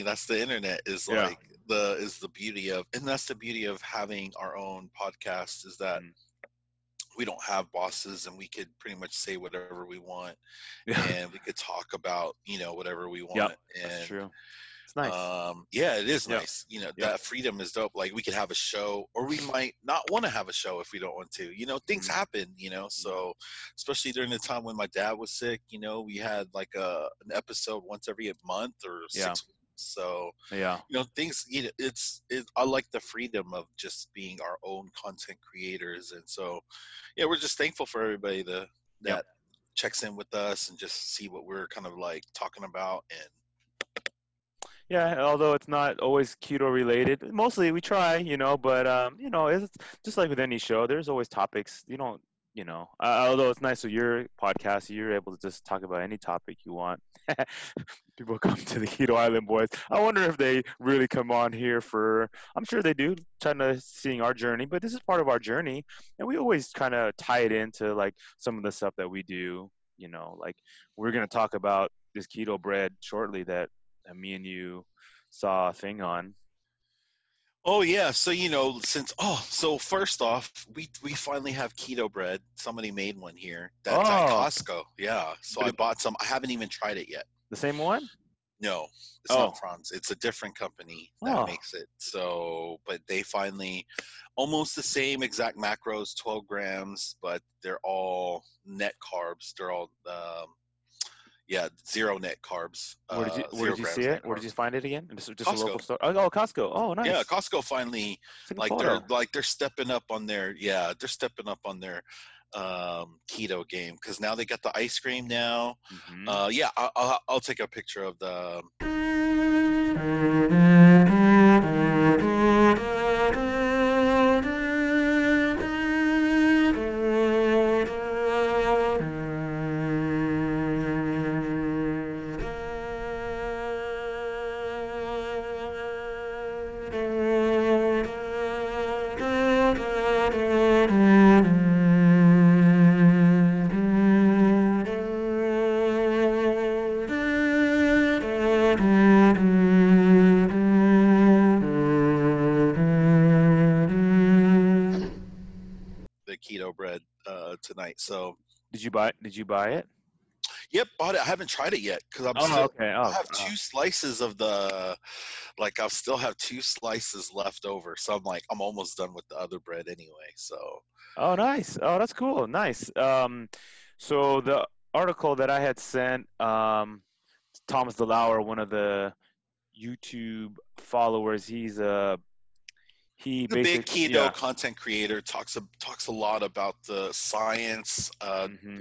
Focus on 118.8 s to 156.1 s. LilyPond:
\new Staff \with { instrumentName = "cello" } { \time 4/4 \tempo 4 = 53 dis'4 dis8 f8 g8 dis8 gis8 ais8 | c'4 d'4 dis'4 a4 | ais4 dis2. | ais1 |
a4 ais4 c'8 ais8 a8 g8 | f2 g4 a4~ | a4 d'4 a8 g8 fis4 | g4 d4 e4 fis4 | }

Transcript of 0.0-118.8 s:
That's the internet is Yeah. like the is the beauty of, and that's the beauty of having our own podcast is that Mm. We don't have bosses and we could pretty much say whatever we want yeah, and we could talk about you know whatever we want. Yep, and that's true. It's nice. Um, yeah, it is Yeah. nice. You know, Yeah. that freedom is dope. Like we could have a show, or we might not want to have a show if we don't want to. You know, things Mhm. happen. You know, so especially during the time when my dad was sick, you know, we had like a an episode once every month or Yeah. six. So yeah, you know, things. You know, it's it. I like the freedom of just being our own content creators, and so yeah, we're just thankful for everybody that that checks in with us and just see what we're kind of like talking about and yeah. Although it's not always keto related, mostly we try, you know. But um, you know, it's just like with any show. There's always topics. You don't, you know. Uh, although it's nice with your podcast, you're able to just talk about any topic you want. People come to the Keto Island Boys. I wonder if they really come on here for. I'm sure they do, trying to seeing our journey. But this is part of our journey, and we always kind of tie it into like some of the stuff that we do. You know, like we're gonna talk about this keto bread shortly that, that me and you saw a thing on. Oh yeah, so you know, since oh, so first off, we we finally have keto bread. Somebody made one here. That's at Oh. Costco. Yeah, so I bought some. I haven't even tried it yet. The same one? No, it's Oh. not Franz. It's a different company that Oh. makes it. So, but they finally almost the same exact macros, twelve grams, but they're all net carbs. They're all um, yeah, zero net carbs. Where did you uh, Where did you see it? Where did you find it again? Just, just a local store. Oh, oh, Costco. Oh, nice. Yeah, Costco finally like photo. they're like they're stepping up on their yeah they're stepping up on their um keto game because now they got the ice cream now Mhm. uh yeah I, I'll, I'll take a picture of the